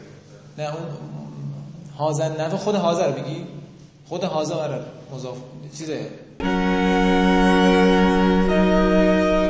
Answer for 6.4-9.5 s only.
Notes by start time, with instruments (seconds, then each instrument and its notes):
6.40 cello F#3, viola C#4, violin A#4 F#5
8.48 viola D#4, violin D#5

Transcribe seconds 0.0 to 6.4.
نه اون حاضر نه خود حاضر بگی خود حاضر برای مضاف چیزه